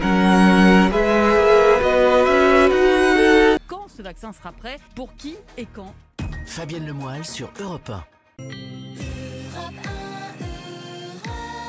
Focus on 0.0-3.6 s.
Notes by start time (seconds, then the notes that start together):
0.00 F#3 C#4 A#4 F#5
0.90 G#3 G#4 B4 E5
1.35 A#3
1.79 B3 F#4 D#5
2.24 C#4 E5
2.70 D#4 F#5
3.16 A4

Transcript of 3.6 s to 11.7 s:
Quand ce vaccin sera prêt? Pour qui et quand? Fabienne Lemoyle sur Europe 1.